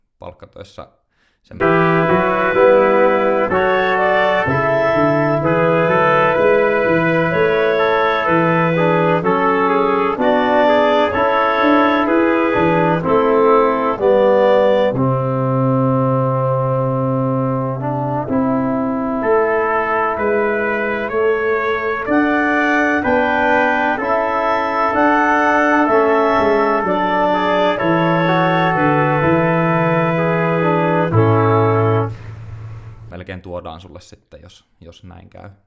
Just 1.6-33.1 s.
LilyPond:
<<
  \new Staff \with { instrumentName = "clarinet" } { \time 4/4 \tempo 4 = 63 b'2 cis''8 d''8 e''4 | b'2 cis''4 b'4 | a'4 d''4 cis''4 b'4 | a'4 d''4 e''2~ |
e''1~ | e''4. fis''4 g''4 e''8~ | e''8 fis''4 e''4 d''4 cis''8~ | cis''8 b'2~ b'8 a'4 | }
  \new Staff \with { instrumentName = "trumpet" } { \time 4/4 g'8 fis'8 e'4 a'2 | gis'8 a'8 b'4. a'4 gis'8 | a'8 gis'8 fis'8 gis'8 a'4 gis'4 | e'4 g'2.~ |
g'2~ g'8 a'4 b'8~ | b'8 cis''4 d''4 b'4 a'8~ | a'2. gis'8 a'8~ | a'2 gis'4 e'4 | }
  \new Staff \with { instrumentName = "trombone" } { \time 4/4 e'4 b4 fis'4 e'4~ | e'2.~ e'8 d'8 | cis'4 d'4 e'4. d'8 | c'4 b4 c'2~ |
c'4 d'8 e'2~ e'8~ | e'8 a'2 d'4 e'8~ | e'8 d'4 cis'4 d'4 e'8 | fis'4 e'4. d'8 cis'4 | }
  \new Staff \with { instrumentName = "tuba" } { \time 4/4 e8 fis8 g4 fis4 cis8 d8 | e8 fis8 gis8 e8 a4 e4 | fis4 b4 cis'8 d'8 e'8 e8 | a4 g4 c2~ |
c4. c'4 a4 gis8~ | gis8 a4 d'4 b4 cis'8~ | cis'8 d'4 a8 gis8 fis4 e8~ | e8 d8 e2 a,4 | }
>>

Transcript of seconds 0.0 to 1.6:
palkkatöissä se mm.